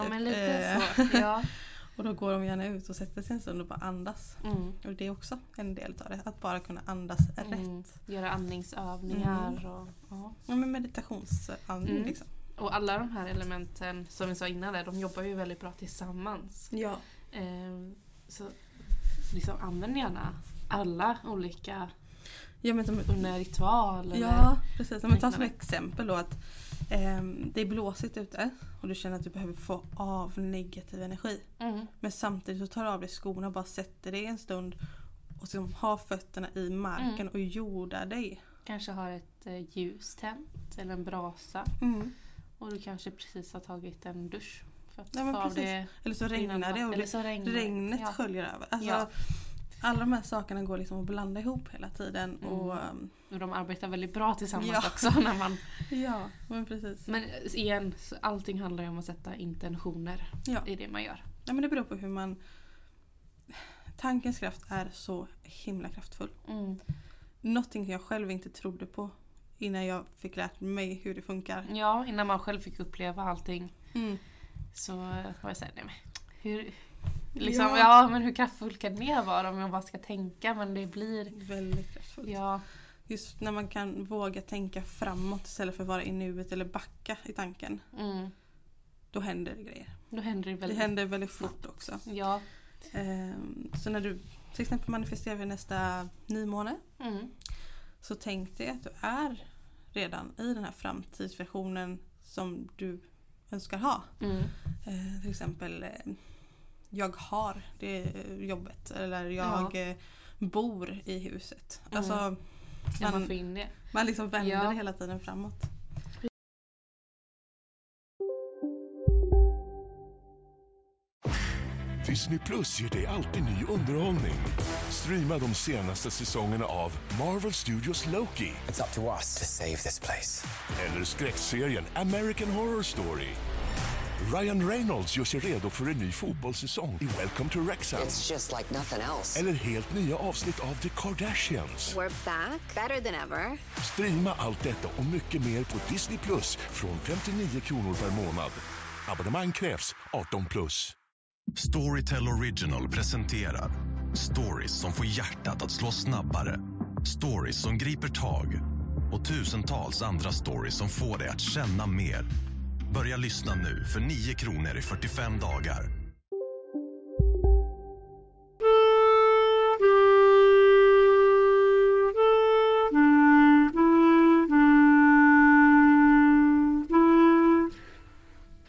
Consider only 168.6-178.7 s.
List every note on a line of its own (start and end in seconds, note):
168.60 169.78 A4
169.79 172.13 G4
172.13 172.91 A4
172.91 173.70 D4
173.73 174.47 E4
174.47 176.84 D4
176.89 177.68 E4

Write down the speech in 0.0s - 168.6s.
Ja men lite Eh, så. Ja. Och då går de gärna ut och sätter sig en stund och bara andas. Mm. Och det är också en del av det. Att bara kunna andas Mm. rätt. Göra andningsövningar och... Ja. Ja, men meditationsandning Mm. liksom. Och alla de här elementen som vi sa innan där, de jobbar ju väldigt bra tillsammans. Ja. Eh, så liksom använd gärna alla olika Ja, men under ritual. Eller, ja precis. Om vi tar som exempel då att det är blåsigt ute och du känner att du behöver få av negativ energi. Mm. Men samtidigt så tar du av dig skorna och bara sätter dig en stund och så har fötterna i marken Mm. och jordar dig. Kanske har ett eh, ljus tänt eller en brasa. Och du kanske precis har tagit en dusch. För att Ja, få av det Eller så regnar det och det, det. regnet ja. sköljer över. Alltså, Ja. Alla de här sakerna går liksom att blanda ihop hela tiden. Mm. Och, Och de arbetar väldigt bra tillsammans Ja. också. När man, ja, men precis. men igen, allting handlar ju om att sätta intentioner Ja. i det man gör. ja, men det beror på hur man... Tankens kraft är så himla kraftfull. Mm. Någonting jag själv inte trodde på innan jag fick lärt mig hur det funkar. Ja, innan man själv fick uppleva allting Mm. så var jag såhär, nej men hur, liksom, Ja. ja. men hur kraftfull kan det vara om jag bara ska tänka men det blir, Väldigt kraftfullt. ja, Just när man kan våga tänka framåt istället för att vara i nuet eller backa i tanken. mm, Då händer det grejer. då händer det Det väldigt händer väldigt fort också. Ja. Ehm, Så när du till exempel manifesterar vid nästa nymåne Mm. så tänk dig att du är redan i den här framtidsversionen som du önskar ha. Mm. Eh, till exempel eh, jag har det jobbet eller jag Ja. eh, bor i huset. Mm. Alltså, Ja, man man, får in det. man liksom vänder Ja. det hela tiden framåt. Disney Plus ger dig alltid ny underhållning. Streama de senaste säsongerna av Marvel Studios Loki It's up to us to save this place. eller skräckserien American Horror Story. Ryan Reynolds gör sig redo för en ny fotbollssäsong i Welcome to Wrexham. It's just like nothing else. Eller helt nya avsnitt av The Kardashians. We're back, better than ever. Streama allt detta och mycket mer på Disney Plus från 59 kronor per månad. Abonnemang krävs 18 plus. Storytel Original presenterar stories som får hjärtat att slå snabbare. Stories som griper tag och tusentals andra stories som får dig att känna mer. Börja lyssna nu för 9 kronor i 45 dagar.